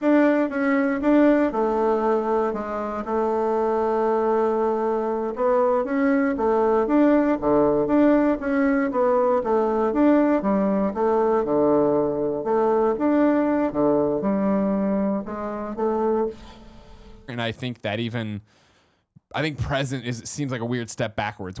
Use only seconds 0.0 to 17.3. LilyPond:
\new Staff \with { instrumentName = "bassoon" } { \time 4/4 \tempo 4 = 118 d'4 cis'4 d'4 a4~ | a4 gis4 a2~ | a2~ a8 b4 cis'8~ | cis'8 a4 d'4 d4 d'8~ |
d'8 cis'4 b4 a4 d'8~ | d'8 g4 a4 d4.~ | d8 a4 d'4. d4 | g2 gis4 a4 | }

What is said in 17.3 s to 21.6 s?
And I think that even I think present is seems like a weird step backwards.